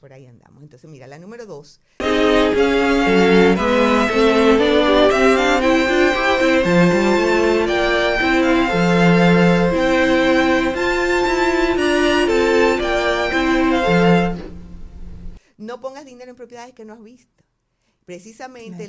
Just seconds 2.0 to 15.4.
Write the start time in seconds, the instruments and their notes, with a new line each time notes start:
2.00 cello C4, viola D#4, violin G#4 D#5
2.54 viola C#4, cello C#4, violin F5
3.05 cello F#3, violin A4
3.55 cello G#3, viola B3, violin B4 E5
4.07 cello A3, viola C4, violin A4
4.58 cello B3, viola D4, violin D5
4.85 violin G4
5.10 viola C4, cello C4, violin E5
5.36 viola D4, violin F5
5.60 viola E4, violin C5 G5
5.87 cello D4, viola F4
6.14 cello E4, viola G4
6.39 cello C4, viola E4
6.62 cello F3, viola F4, violin A5
6.92 cello G3
7.16 cello A3
7.65 cello A#3, violin D5 G5
8.20 cello C4, viola E4, violin C5
8.42 violin F5
8.68 cello F3, viola A4
9.71 cello C4, viola E4, violin G5
10.74 viola F4, cello F4, violin A5
11.26 cello E4
11.76 cello D4, violin D5 A#5
12.26 cello C4, violin A4 A5
12.78 cello A#3, violin D5 G5
13.30 cello C4, viola E4, violin C5
13.70 violin F5
13.83 cello F3, viola A4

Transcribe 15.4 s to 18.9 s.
no pongas dinero en propiedades que no has visto. Precisamente Claro.